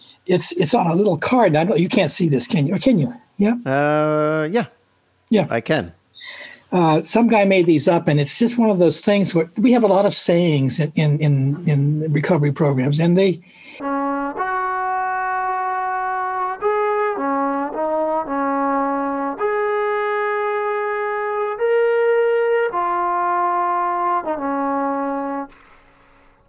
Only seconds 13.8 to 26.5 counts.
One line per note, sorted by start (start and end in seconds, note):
13.80 14.36 C#4
14.37 16.59 F#4
16.61 17.16 G#4
17.16 17.72 C#4
17.73 18.26 D#4
18.26 19.37 C#4
19.39 21.58 G#4
21.58 22.69 A#4
22.72 24.24 F4
24.24 24.37 D#4
24.37 25.48 C#4